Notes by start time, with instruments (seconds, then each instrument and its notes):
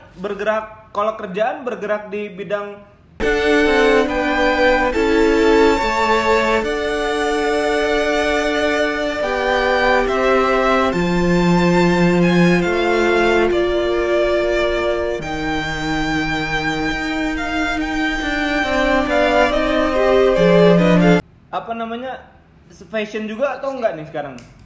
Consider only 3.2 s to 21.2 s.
3.20 viola D4, cello D4, violin A4 F#5
3.66 cello C4
4.06 cello B3, violin B4 G5
4.92 cello C#4, viola E4, violin A4 A5
5.76 cello A3, viola A4, violin C#5
6.62 cello D4, violin D5 F#5
9.20 cello B3, viola G4, violin G5
10.07 cello C4, violin C5 E5
10.92 cello F3, viola F4, violin A5
12.21 violin G#5
12.61 cello A3, violin F5
13.48 cello A#3, violin A#4 D5
15.19 cello D#3, viola D#4, violin G5
16.91 cello D#4
17.37 violin F5
17.80 violin G5
18.21 cello D4
18.63 cello C4, viola D4, violin D5
19.07 cello B3, violin F5
19.49 cello C4, viola D#4, violin D#5
19.92 viola G4, violin C5
20.35 cello F3, viola G#4, violin D5
20.77 viola D4, violin B4 D#5
21.00 violin A4 F5